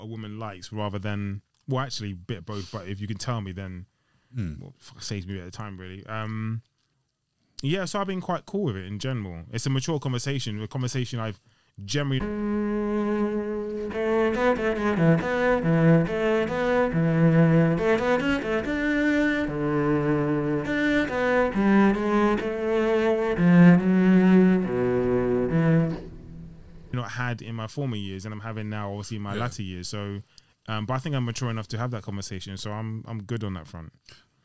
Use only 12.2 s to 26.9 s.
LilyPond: \new Staff \with { instrumentName = "cello" } { \time 4/4 \tempo 4 = 140 gis1 | a4 b8 a8 gis8 e8 b4 | e4 a4 b4 e4~ | e4 a8 b8 cis'8 a8 d'4~ |
d'4 d2~ d8. d'16~ | d'8. b4 g4 gis4 a16~ | a2 f4 fis4~ | fis4 b,2 e4 | }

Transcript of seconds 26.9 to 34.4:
not had in my former years, and I'm having now, obviously, in my Yeah. latter years. So, um, but I think I'm mature enough to have that conversation. So I'm I'm good on that front.